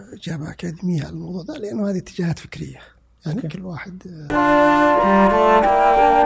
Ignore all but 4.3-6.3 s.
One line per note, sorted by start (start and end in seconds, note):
4.30 4.95 D4
4.30 5.63 F4
4.30 6.26 D5
4.30 4.97 A5
4.97 5.29 A#5
5.03 5.30 G3
5.30 5.63 A3
5.30 5.62 A5
5.62 6.26 A#3
5.62 5.96 E4
5.62 6.26 G5
5.98 6.26 D4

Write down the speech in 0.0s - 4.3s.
إجابة أكاديمية على الموضوع ده لأنه هذه اتجاهات فكرية يعني أوكي. كل واحد